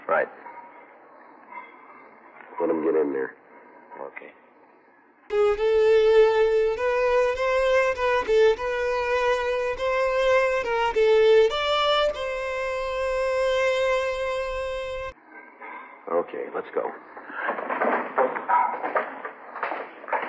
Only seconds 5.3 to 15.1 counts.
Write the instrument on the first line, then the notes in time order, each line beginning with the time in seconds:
violin
5.30 G#4
5.57 A4
6.76 B4
7.35 C5
7.95 B4
8.26 A4
8.57 B4
9.77 C5
10.64 A#4
10.94 A4
11.50 D5
12.14 C5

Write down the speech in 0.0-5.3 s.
Right. Let him get in there. Okay.